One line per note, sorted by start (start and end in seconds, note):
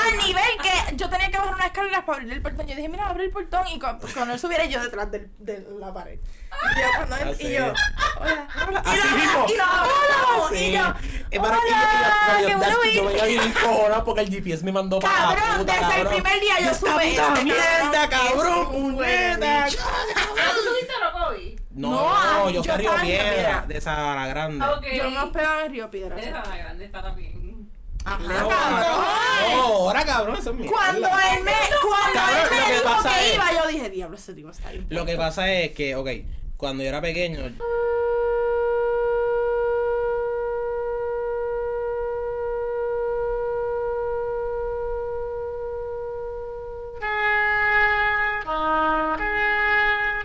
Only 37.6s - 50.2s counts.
37.60 47.00 A#4
47.00 48.45 G#4
48.45 49.17 D#4
49.18 50.25 G#4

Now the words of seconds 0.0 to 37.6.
Al nivel que yo tenía que bajar una escalera para abrir el portón. Yo dije, mira, abre el portón. Y con- cuando él subiera, yo detrás del- de la pared. Y yo, cuando él- Así y yo, hola, hola. Y Así mismo. Y yo, Eh, para que yo- Hola, yo- bien porque el GPS me mandó para la Cabrón, puta, desde el primer día yo Esta puta esto, mierda, cabrón, puñeta. ¿Ah, tú subiste a? No, No, yo yo fui a Río Piedra, Piedra. de Sabana Grande. Ah, ok. Yo me hospedaba en Río Piedra. Esa la grande está también. Ajá, No, cabrón. no, ahora cabrón, eso es mierda. Cuando él me, cuando Cabrón, él me lo que dijo pasa que es- iba, yo dije, diablo, ese tipo está bien. Lo que pasa es que, ok, cuando yo era pequeño,